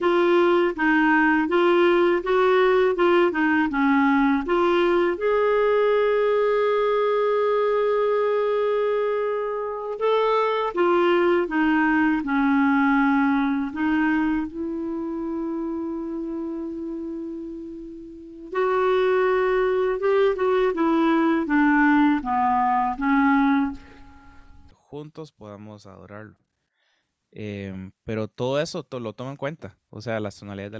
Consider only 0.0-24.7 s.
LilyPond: \new Staff \with { instrumentName = "clarinet" } { \time 4/4 \tempo 4 = 81 f'4 dis'4 f'4 fis'4 | f'8 dis'8 cis'4 f'4 gis'4~ | gis'1~ | gis'4. a'4 f'4 dis'8~ |
dis'8 cis'2 dis'4 e'8~ | e'1~ | e'4 fis'2 g'8 fis'8 | e'4 d'4 b4 cis'4 | }